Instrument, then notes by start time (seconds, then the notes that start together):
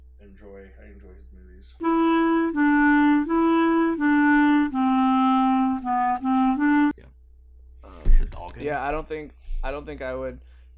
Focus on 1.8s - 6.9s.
clarinet
1.80 E4
2.52 D4
3.25 E4
3.97 D4
4.70 C4
5.81 B3
6.20 C4
6.56 D4